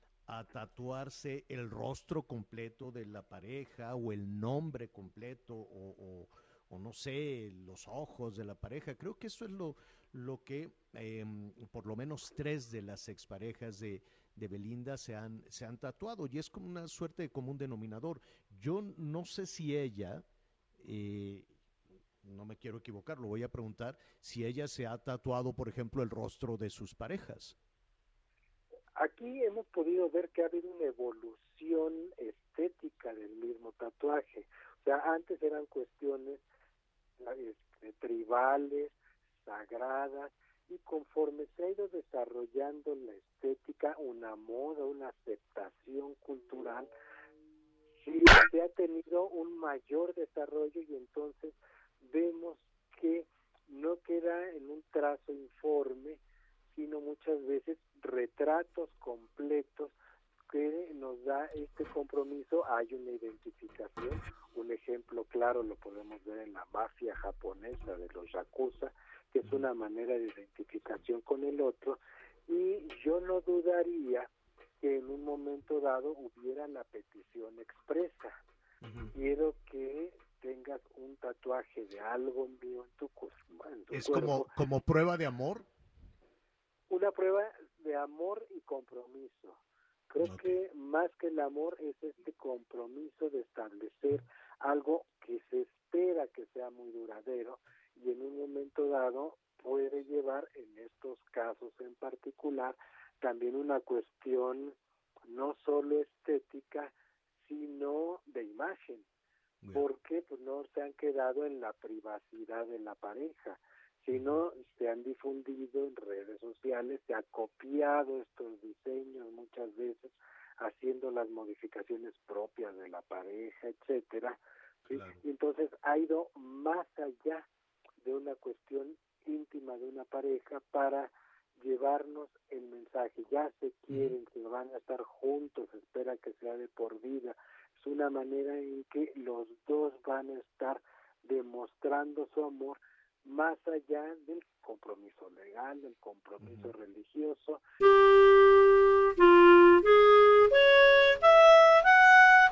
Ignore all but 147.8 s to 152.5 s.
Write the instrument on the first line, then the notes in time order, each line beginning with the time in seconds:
clarinet
147.80 G4
149.17 F4
149.82 G#4
150.50 C#5
151.21 E5
151.83 F#5